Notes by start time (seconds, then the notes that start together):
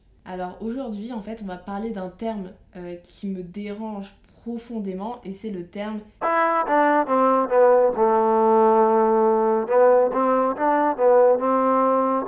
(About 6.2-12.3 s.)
6.22 E4
6.67 D4
7.07 C4
7.48 B3
7.95 A3
9.67 B3
10.12 C4
10.56 D4
10.96 B3
11.39 C4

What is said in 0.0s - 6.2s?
Alors aujourd'hui, en fait, on va parler d'un terme euh, qui me dérange profondément et c'est le terme